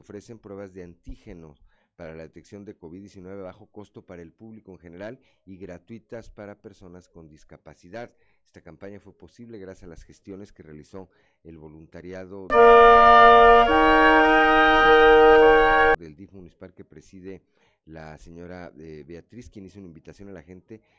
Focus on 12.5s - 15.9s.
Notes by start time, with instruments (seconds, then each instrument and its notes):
12.50 bassoon A#3, clarinet A#4, oboe D5, flute F5
13.65 bassoon D#4, oboe C#5, flute G5
14.23 oboe D#5
14.84 bassoon D#3
15.40 oboe C#5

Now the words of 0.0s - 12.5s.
ofrecen pruebas de antígenos para la detección de COVID-19 a bajo costo para el público en general y gratuitas para personas con discapacidad. Esta campaña fue posible gracias a las gestiones que realizó el voluntariado